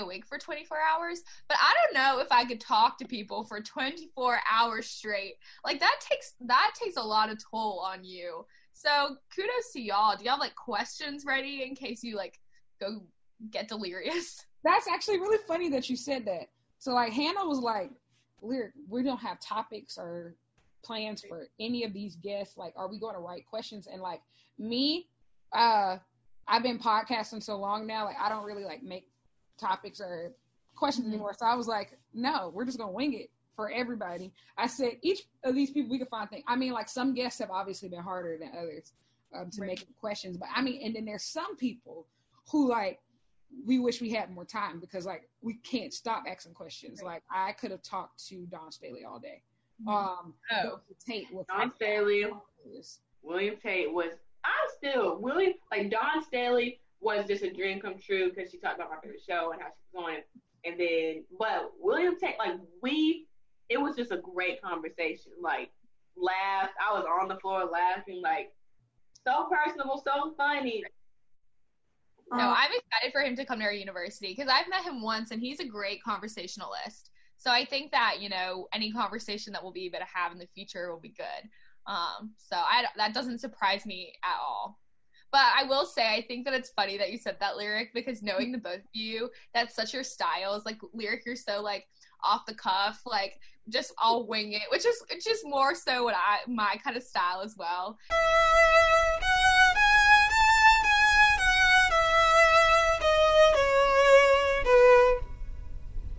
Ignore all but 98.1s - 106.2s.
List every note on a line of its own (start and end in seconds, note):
98.10 99.19 E5
99.21 99.75 F#5
99.75 100.29 G#5
100.29 100.83 A5
100.83 101.38 G#5
101.38 101.90 F#5
101.90 102.99 E5
103.01 103.54 D#5
103.54 104.64 C#5
104.64 105.19 B4